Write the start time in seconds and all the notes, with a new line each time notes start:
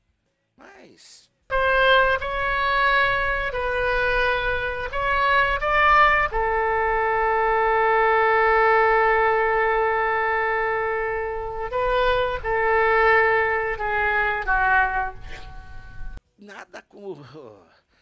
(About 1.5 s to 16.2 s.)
1.50 C5
2.20 C#5
3.52 B4
4.91 C#5
5.60 D5
6.31 A4
11.71 B4
12.43 A4
13.78 G#4
14.45 F#4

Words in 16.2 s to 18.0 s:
nada como.